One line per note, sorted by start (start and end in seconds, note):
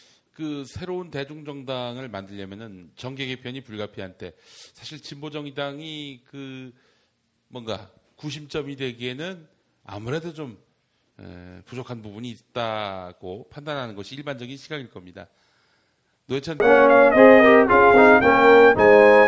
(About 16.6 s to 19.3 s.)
16.60 17.14 A#3
16.60 17.16 C#4
16.60 17.13 C#5
16.60 16.87 F#5
16.88 17.10 F5
17.10 17.67 C4
17.10 17.43 G#4
17.10 17.40 C5
17.10 17.64 D#5
17.40 17.68 G4
17.40 17.66 A#4
17.66 17.92 C#4
17.66 17.95 F4
17.66 18.19 G#4
17.66 18.20 F5
17.92 18.19 C4
17.92 18.22 D#4
18.20 18.76 A#3
18.20 18.75 C#4
18.20 18.75 A#4
18.20 18.74 G5
18.75 19.27 G#3
18.75 19.27 D#4
18.75 19.27 C5
18.75 19.27 G#5